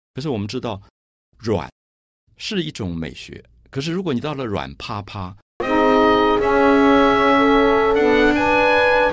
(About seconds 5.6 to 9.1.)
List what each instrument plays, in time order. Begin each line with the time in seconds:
5.60 double bass C4, saxophone D#4, horn G#4, oboe D#5
6.39 double bass C#4, saxophone C#4, oboe E5
7.37 horn A4
7.94 saxophone B3, double bass D4, oboe F#5
8.35 saxophone D4, horn B4, oboe G#5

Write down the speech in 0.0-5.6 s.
可是我们知道，软是一种美学，可是如果你到了软趴趴，